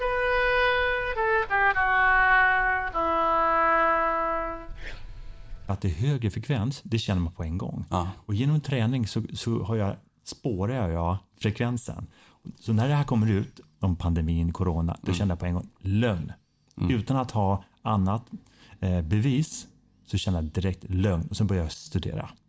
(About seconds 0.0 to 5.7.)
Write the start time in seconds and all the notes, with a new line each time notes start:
0.00 B4
1.15 A4
1.50 G4
1.74 F#4
2.93 E4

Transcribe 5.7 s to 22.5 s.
att det är högre frekvens. Det känner man på en gång. Och genom träning så, så har jag, spårar jag frekvensen. Så när det här kommer ut om pandemin, corona, då känner jag på en gång lögn. Utan att ha annat eh, bevis så känner jag direkt lögn. Och sen börjar jag studera.